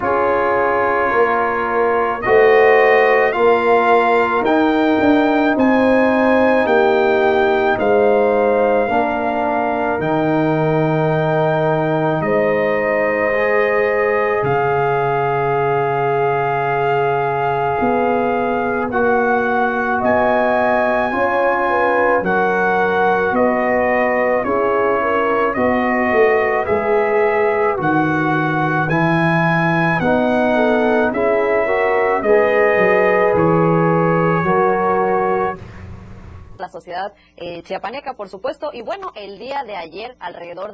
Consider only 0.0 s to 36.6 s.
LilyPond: <<
  \new Staff \with { instrumentName = "trumpet" } { \time 4/4 \tempo 4 = 54 cis''2 dis''4 f''4 | g''4 gis''4 g''4 f''4~ | f''4 g''2 dis''4~ | dis''4 f''2.~ |
f''4 fis''4 gis''2 | fis''4 dis''4 cis''4 dis''4 | e''4 fis''4 gis''4 fis''4 | e''4 dis''4 cis''2 | }
  \new Staff \with { instrumentName = "horn" } { \time 4/4 gis'4 ais'4 c''4 ais'4~ | ais'4 c''4 g'4 c''4 | ais'2. c''4~ | c''4 cis''2.~ |
cis''2 dis''4 cis''8 b'8 | ais'4 b'4 gis'8 ais'8 b'4~ | b'2.~ b'8 a'8 | gis'8 ais'8 b'2 ais'4 | }
  \new Staff \with { instrumentName = "trombone" } { \time 4/4 f'2 fis'4 f'4 | dis'1 | d'4 dis'2. | gis'1~ |
gis'4 fis'2 f'4 | fis'2 e'4 fis'4 | gis'4 fis'4 e'4 dis'4 | e'8 fis'8 gis'2 fis'4 | }
  \new Staff \with { instrumentName = "tuba" } { \time 4/4 cis'4 ais4 a4 ais4 | dis'8 d'8 c'4 ais4 gis4 | ais4 dis2 gis4~ | gis4 cis2. |
b4 ais4 b4 cis'4 | fis4 b4 cis'4 b8 a8 | gis4 dis4 e4 b4 | cis'4 gis8 fis8 e4 fis4 | }
>>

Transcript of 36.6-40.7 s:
la sociedad eh, chiapaneca, por supuesto. Y bueno, el día de ayer, alrededor